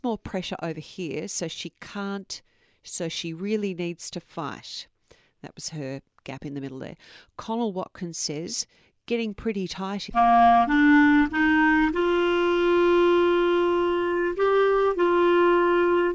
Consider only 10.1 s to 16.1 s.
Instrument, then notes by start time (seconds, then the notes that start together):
clarinet
10.13 A#3
10.67 D4
11.31 D#4
11.92 F4
14.36 G4
14.95 F4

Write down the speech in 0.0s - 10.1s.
more pressure over here, so she can't, so she really needs to fight. That was her gap in the middle there. Connell Watkins says, getting pretty tight